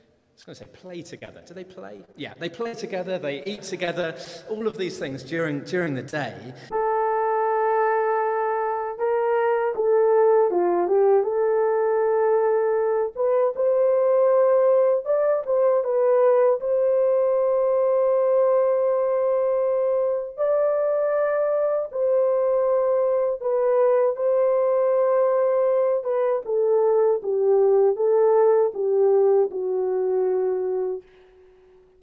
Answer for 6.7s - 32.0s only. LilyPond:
\new Staff \with { instrumentName = "horn" } { \time 4/4 \tempo 4 = 79 a'2. ais'4 | a'4 f'8 g'8 a'2~ | a'8 b'8 c''2 d''8 c''8 | b'4 c''2.~ |
c''2 d''2 | c''2 b'4 c''4~ | c''4. b'8 a'4 g'4 | a'4 g'4 fis'2 | }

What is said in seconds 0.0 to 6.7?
I was going to say play together. Do they play? Yeah, they play together, they eat together, all of these things during, during the day.